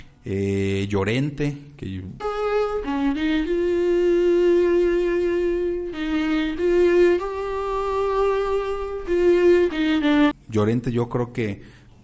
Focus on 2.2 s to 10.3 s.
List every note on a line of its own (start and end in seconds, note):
2.20 2.82 G#4
2.84 3.15 C#4
3.15 3.46 D#4
3.46 5.93 F4
5.93 6.55 D#4
6.58 7.19 F4
7.19 9.06 G4
9.07 9.69 F4
9.71 10.01 D#4
10.01 10.31 D4